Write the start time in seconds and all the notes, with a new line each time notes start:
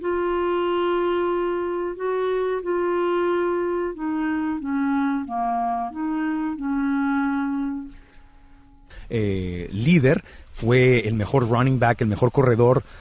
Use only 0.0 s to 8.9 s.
0.00 F4
1.95 F#4
2.62 F4
3.94 D#4
4.59 C#4
5.24 A#3
5.91 D#4
6.56 C#4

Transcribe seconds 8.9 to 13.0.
eh, líder fue el mejor running back, el mejor corredor